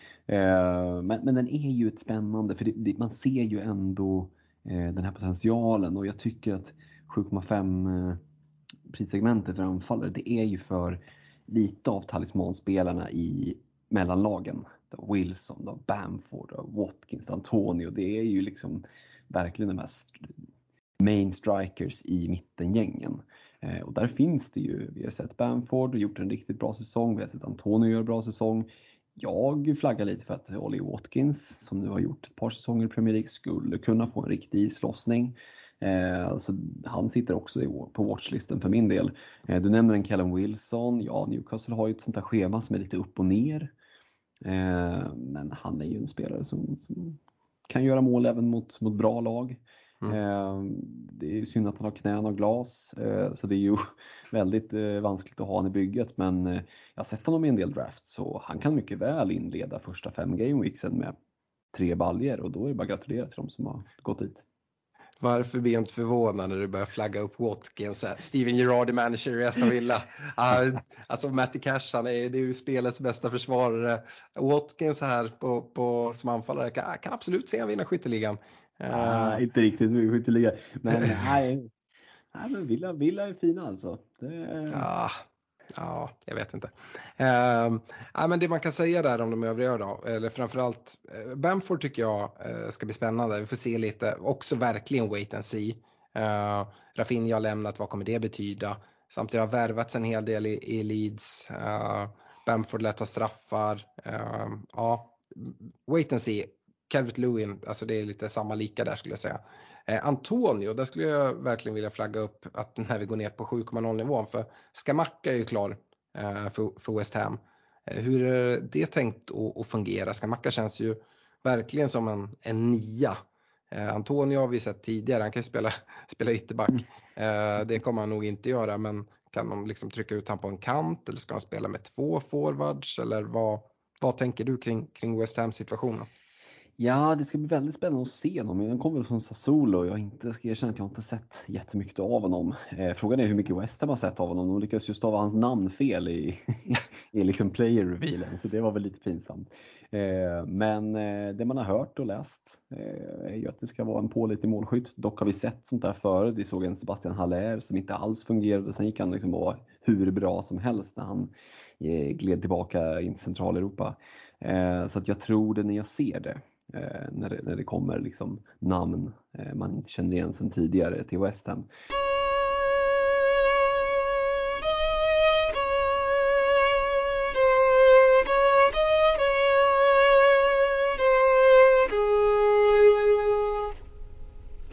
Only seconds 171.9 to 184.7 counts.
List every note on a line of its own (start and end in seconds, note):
171.90 174.61 C#5
174.61 175.52 D#5
175.54 177.34 C#5
177.34 178.25 C5
178.26 178.71 C#5
178.73 179.17 D#5
179.17 180.97 C#5
180.97 181.88 C5
181.90 183.71 G#4